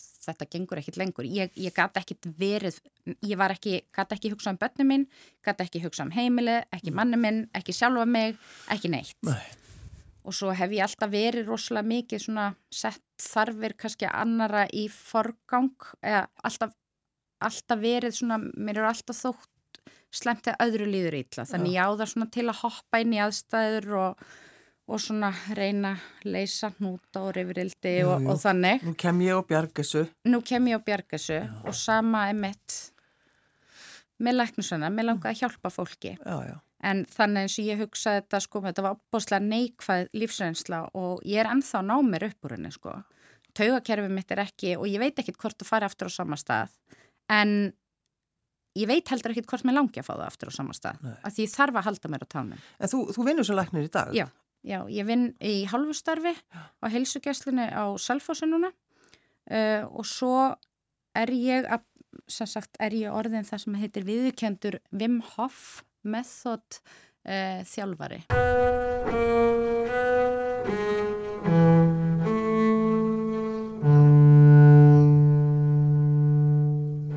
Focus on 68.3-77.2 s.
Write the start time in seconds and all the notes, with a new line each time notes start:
68.30 B3
69.09 A#3
69.87 B3
70.67 G#3
71.45 E3
72.24 A3
73.82 D3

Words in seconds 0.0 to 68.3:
þetta gengur ekkit lengur. Ég, ég gæti ekkit verið, ég var ekki, gæti ekki hugsað um börnum minn, gæti ekki hugsað um heimili, ekki manni minn, ekki sjálfa mig, ekki neitt. Nei. Og svo hef ég alltaf verið rosalega mikið svona sett þarfir kannski annara í forgang, eða alltaf, alltaf verið svona, mér eru alltaf þótt slemt eða öðru líður ítla. Þannig ég á það svona til að hoppa inn í aðstæður og og svona reyna að leysa hnúta og reyfrildi og, og þannig. Nú kem ég og bjargessu. Nú kem ég og bjargessu og sama er mitt með læknusana, með langa að hjálpa fólki. Já, já. En þannig eins og ég hugsaði þetta sko, þetta var opbóslega neikvæð lífsreynsla og ég er ennþá ná mér upp úr henni sko. Taugakerfið mitt er ekki og ég veit ekkit hvort það fari aftur á sama stað en ég veit heldur ekkit hvort mér langi að fá það aftur á sama stað. Nei. Að því ég þarf að halda mér á tánum. En þú, þú vinnur svo læknir í dag? Já. Já, ég vinn í halvustarfi á heilsugjastlunni á Salfossu núna uh, og svo er ég, að, sem sagt, er ég orðin það sem heitir viðkendur Wim Hof method uh, þjálfari.